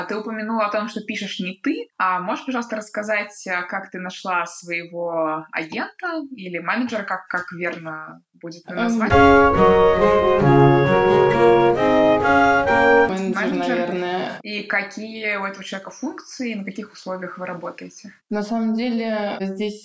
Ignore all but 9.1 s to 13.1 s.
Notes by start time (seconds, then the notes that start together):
9.10 C#4 G#4 C#5 F5
9.55 F#3 A#4 D#5
9.98 G#3 G#4 C5
10.21 F#4
10.40 C#3 F4 G#4 C#5
10.85 F#3 F#4 A#4
11.08 G#3
11.32 A#3 F4
11.74 C4 D#4 G#4 D#5
12.22 C#4 F5
12.65 A#3 A#4 G5